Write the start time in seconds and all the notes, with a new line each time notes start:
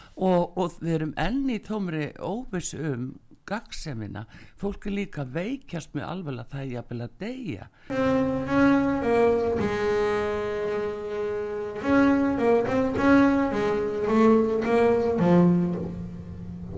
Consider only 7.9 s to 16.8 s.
7.90 C4
8.46 C#4
9.02 A#3
9.59 G#3
11.82 C#4
12.38 A#3
12.67 C4
12.97 C#4
13.51 G#3
14.08 A3
14.65 A#3
15.18 F3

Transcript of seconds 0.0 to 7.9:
og, og við erum enni tómri óvis um gagsemina fólk er líka veikjast með alveg að það er jafnvel að deyja